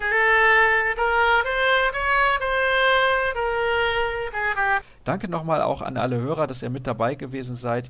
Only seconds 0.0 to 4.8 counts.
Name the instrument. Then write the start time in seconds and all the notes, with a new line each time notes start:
oboe
0.00 A4
0.96 A#4
1.44 C5
1.92 C#5
2.40 C5
3.34 A#4
4.32 G#4
4.55 G4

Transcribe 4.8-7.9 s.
danke nochmal auch an alle Hörer, dass ihr mit dabei gewesen seid.